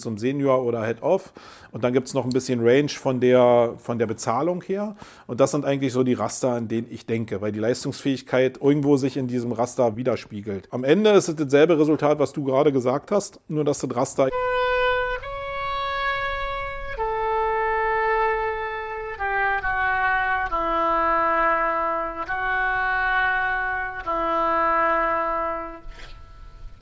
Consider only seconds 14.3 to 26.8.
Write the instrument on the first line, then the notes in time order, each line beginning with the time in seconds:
oboe
14.30 B4
15.21 C#5
16.97 A4
19.18 G4
19.61 F#4
20.50 E4
22.27 F#4
24.05 E4